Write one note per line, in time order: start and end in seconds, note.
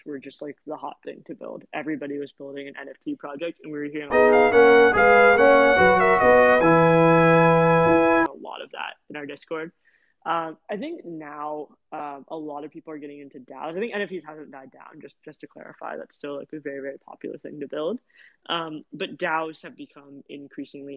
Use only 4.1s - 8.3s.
4.10 4.52 B3
4.10 4.51 D#4
4.10 4.51 G#4
4.10 4.31 D#5
4.32 4.52 F5
4.51 4.93 A#3
4.51 4.92 C#4
4.51 4.93 A#4
4.51 4.93 F#5
4.92 5.35 G#3
4.92 5.34 G#4
4.92 5.37 B4
4.92 5.37 F5
5.35 5.76 A#3
5.35 5.76 C#4
5.35 5.77 C#5
5.35 5.99 F#5
5.76 6.20 F#3
5.76 6.59 F#4
5.76 5.98 B4
5.99 6.20 A#4
5.99 6.19 E5
6.19 6.60 B3
6.19 8.26 B4
6.19 6.60 D#5
6.60 7.85 E3
6.60 8.26 E4
6.60 8.26 G#5
7.85 8.26 E4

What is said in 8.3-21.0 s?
a lot of that in our Discord. Um, I think now um, a lot of people are getting into DAOs. I think NFTs hasn't died down. Just just to clarify, that's still like a very very popular thing to build. Um, but DAOs have become increasingly